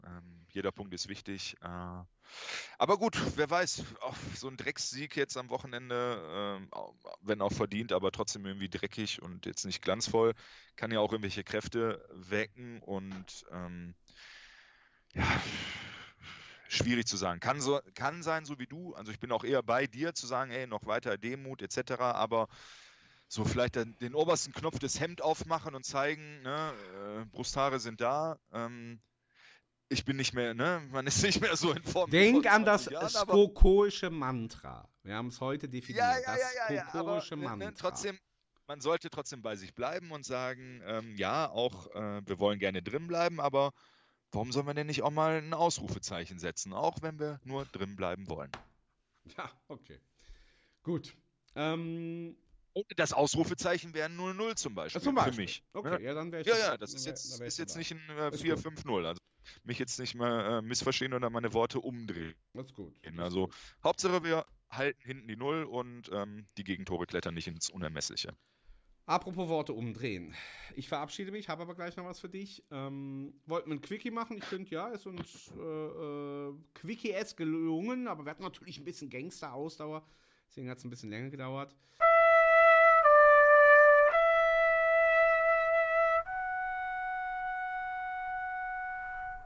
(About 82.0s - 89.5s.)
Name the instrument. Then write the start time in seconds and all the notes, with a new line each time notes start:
trumpet
82.00 E5
83.03 D5
84.11 E5
86.25 F#5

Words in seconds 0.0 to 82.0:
Ähm, jeder Punkt ist wichtig. Äh, aber gut, wer weiß, so ein Drecksieg jetzt am Wochenende, au- wenn auch verdient, aber trotzdem irgendwie dreckig und jetzt nicht glanzvoll, kann ja auch irgendwelche Kräfte wecken und ähm, ja, schwierig zu sagen. Kann, so, kann sein, so wie du. Also ich bin auch eher bei dir zu sagen, ey, noch weiter Demut etc. Aber so vielleicht dann den obersten Knopf des Hemd aufmachen und zeigen, ne, äh, Brusthaare sind da. Ähm, ich bin nicht mehr, ne, man ist nicht mehr so in Form. Denk an das 20 Jahren, skokoische Mantra. Wir haben es heute definiert. Ja, ja, das ja, ja, ja, aber skokoische ne, Mantra. ne, trotzdem, man sollte trotzdem bei sich bleiben und sagen, ähm, ja, auch äh, wir wollen gerne drin bleiben, aber warum sollen wir denn nicht auch mal ein Ausrufezeichen setzen, auch wenn wir nur drin bleiben wollen? Ja, okay. Gut. Ähm, Und das Ausrufezeichen wäre ein 0-0 zum Beispiel, zum Beispiel. für mich. Okay, Ja. ja, dann wäre ich Ja, ja, das ist jetzt, ist jetzt nicht ein äh, Ist 4-5-0. Also mich jetzt nicht mal äh, missverstehen oder meine Worte umdrehen. Das ist gut. Also. Hauptsache wir halten hinten die Null und ähm, die Gegentore klettern nicht ins Unermessliche. Apropos Worte umdrehen. Ich verabschiede mich, habe aber gleich noch was für dich. Ähm, wollten wir ein Quickie machen? Ich finde, ja, ist uns äh, äh, Quickie-S gelungen, aber wir hatten natürlich ein bisschen Gangster-Ausdauer. Deswegen hat es ein bisschen länger gedauert.